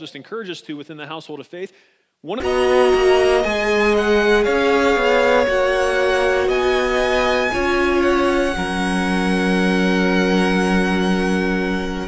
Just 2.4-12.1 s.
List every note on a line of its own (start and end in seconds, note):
2.40 2.92 B3
2.40 3.42 F#4
2.40 4.45 D#5
2.40 3.43 A#5
2.94 3.44 A#3
3.43 4.46 G#3
3.43 5.46 G#4
3.43 3.94 G#5
3.97 4.43 F#5
4.43 4.96 C#4
4.43 6.48 C#5
4.43 5.45 F5
4.96 5.46 B3
5.47 6.48 A#3
5.47 7.50 F#4
5.47 6.49 F#5
6.48 7.49 B3
6.48 7.50 D#5
6.48 8.01 G#5
7.52 8.55 C#4
7.52 8.53 F4
7.52 8.54 C#5
8.02 12.07 F#5
8.53 12.07 F#3
8.53 12.07 C#4
8.53 12.07 A#4